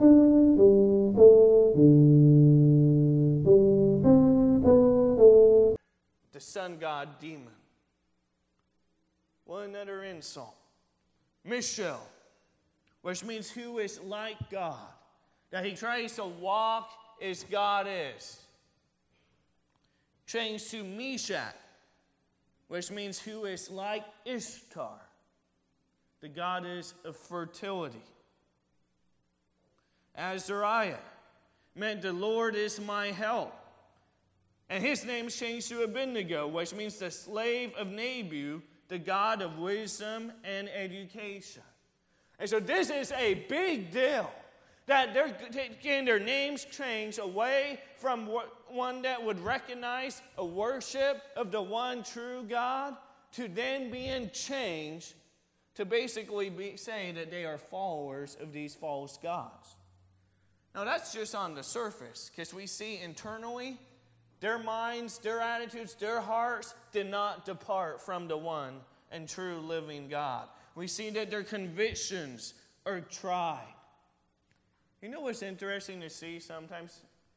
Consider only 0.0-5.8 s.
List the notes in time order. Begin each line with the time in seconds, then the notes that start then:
0.00 D4
0.57 G3
1.17 A3
1.74 D3
3.45 G3
4.03 C4
4.64 B3
5.17 A3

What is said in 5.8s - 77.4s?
the sun god demon. What another insult. Mishael, which means who is like God, that he tries to walk as God is changed to Meshach, which means who is like Ishtar, the goddess of fertility. Azariah meant the Lord is my help. And his name changed to Abednego, which means the slave of Nabu, the God of wisdom and education. And so this is a big deal that they're getting their names changed away from one that would recognize a worship of the one true God to then being changed to basically be saying that they are followers of these false gods. Now, that's just on the surface because we see internally their minds, their attitudes, their hearts did not depart from the one and true living God. We see that their convictions are tried. You know what's interesting to see sometimes?